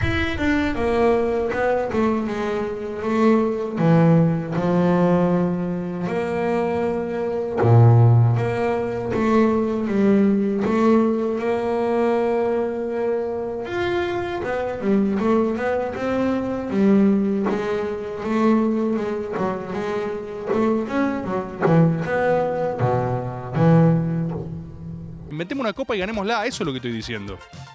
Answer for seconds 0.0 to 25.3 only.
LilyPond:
\new Staff \with { instrumentName = "double bass" } { \time 4/4 \tempo 4 = 79 e'8 d'8 ais4 b8 a8 gis4 | a4 e4 f2 | ais2 ais,4 ais4 | a4 g4 a4 ais4~ |
ais2 f'4 b8 g8 | a8 b8 c'4 g4 gis4 | a4 gis8 fis8 gis4 a8 cis'8 | fis8 e8 b4 b,4 e4 | }